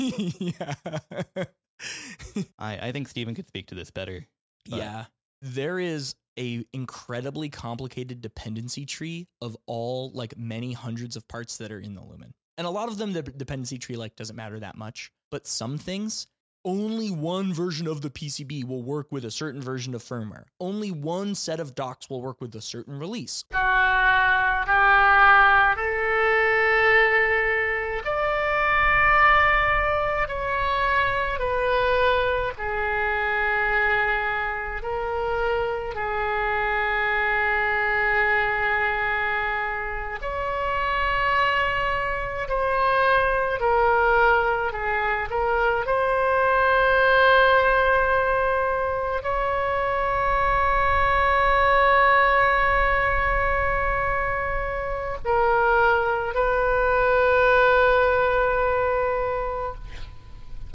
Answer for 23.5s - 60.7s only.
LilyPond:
\new Staff \with { instrumentName = "oboe" } { \time 4/4 \tempo 4 = 53 fis'4 g'4 a'2 | d''2 cis''4 b'4 | gis'2 ais'4 gis'4~ | gis'2~ gis'8. cis''4~ cis''16~ |
cis''8. c''4 ais'4 gis'8 ais'8 c''16~ | c''2~ c''8. cis''4~ cis''16~ | cis''1 | ais'4 b'2. | }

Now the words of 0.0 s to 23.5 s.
yeah. I, I think Stephen could speak to this better. yeah. there is a incredibly complicated dependency tree of all like many hundreds of parts that are in the lumen. And a lot of them the dependency tree like doesn't matter that much, but some things only one version of the PCB will work with a certain version of firmware. Only one set of docs will work with a certain release.